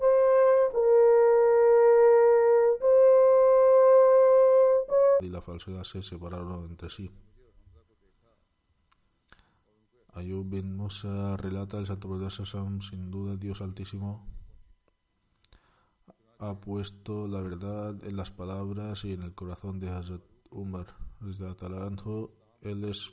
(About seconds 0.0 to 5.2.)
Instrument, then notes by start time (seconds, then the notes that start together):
horn
0.00 C5
0.73 A#4
2.80 C5
4.88 C#5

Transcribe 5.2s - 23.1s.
y la falsedad se separaron entre sí. Ayub bin Musa relata el santo profeta sin duda Dios Altísimo ha puesto la verdad en las palabras y en el corazón de Hazrat Umar. Desde Atalanto, él es